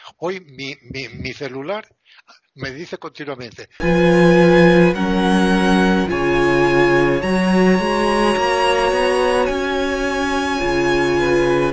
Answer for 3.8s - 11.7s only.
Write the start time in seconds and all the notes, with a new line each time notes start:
3.80 F3 F4 B4 G#5
4.93 F#3 C#4 A#4 F#5
6.07 C#3 F4 C#5 G#5
7.22 F#3 F#4 A#5
7.79 G#3
8.37 A#3
8.91 B3
9.45 C#4 G#5
10.58 C#3 F4
11.19 B4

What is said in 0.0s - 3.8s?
Hoy mi celular me dice continuamente,